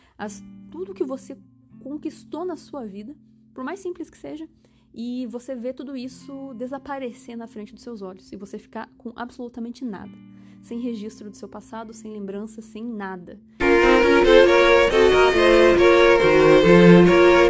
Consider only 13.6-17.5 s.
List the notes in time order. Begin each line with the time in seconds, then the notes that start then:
13.60 A#3 C#4 F4 A#4
13.82 C4 D#4
14.00 C#4 F4 A#4
14.24 C4 A4 C5
14.43 A#3 A#4 C#5
14.89 C4 F#4 A4 D#5
15.11 A#3 A#4
15.32 A3 F4 C5
15.76 A#3 A#4 C#5
16.18 D#3 F#4 C5
16.61 F3 F4 A4
17.05 A#3 A#4 C#5